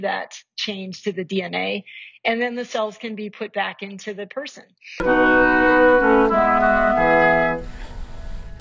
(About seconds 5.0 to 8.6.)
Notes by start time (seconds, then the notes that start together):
5.00 B2 D#4 F#4 B4
5.66 B3
5.97 A3 C#4
6.28 G#3 B3 E4 E5
6.61 F#4
6.96 E3 G#4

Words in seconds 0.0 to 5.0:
that change to the DNA, and then the cells can be put back into the person.